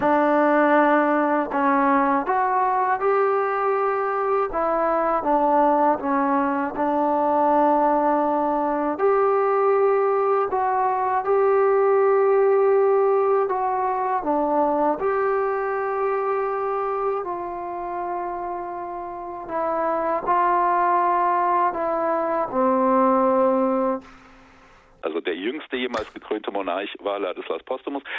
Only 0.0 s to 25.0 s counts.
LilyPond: \new Staff \with { instrumentName = "trombone" } { \time 4/4 \tempo 4 = 80 d'2 cis'4 fis'4 | g'2 e'4 d'4 | cis'4 d'2. | g'2 fis'4 g'4~ |
g'2 fis'4 d'4 | g'2. f'4~ | f'2 e'4 f'4~ | f'4 e'4 c'2 | }